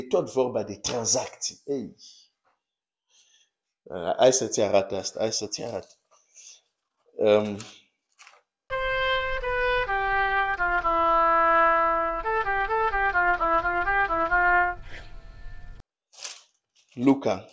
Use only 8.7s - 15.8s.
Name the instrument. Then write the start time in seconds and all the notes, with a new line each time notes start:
oboe
8.70 C5
9.42 B4
9.87 G4
10.57 F4
10.83 E4
12.23 A4
12.44 G4
12.68 A4
12.91 G4
13.13 F4
13.39 E4
13.61 F4
13.85 G4
14.08 E4
14.28 F4